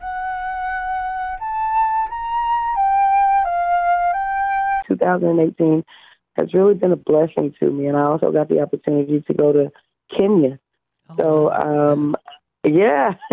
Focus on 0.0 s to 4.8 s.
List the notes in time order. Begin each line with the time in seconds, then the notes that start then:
0.00 F#5
1.39 A5
2.09 A#5
2.75 G5
3.44 F5
4.13 G5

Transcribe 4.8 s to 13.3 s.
2018 has really been a blessing to me, and I also got the opportunity to go to Kenya. Oh, So, um, yeah,